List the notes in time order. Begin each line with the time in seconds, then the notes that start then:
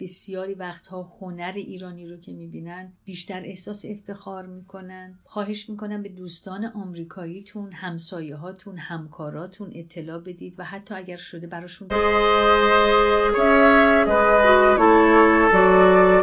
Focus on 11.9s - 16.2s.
11.90 G#3 G#4 C5 D#5
13.33 C#4 C#5 E5
14.05 G#3 B4 D#5
14.44 F#4
14.76 A3 E4 A4 C#5
15.51 F#3 F#4 D5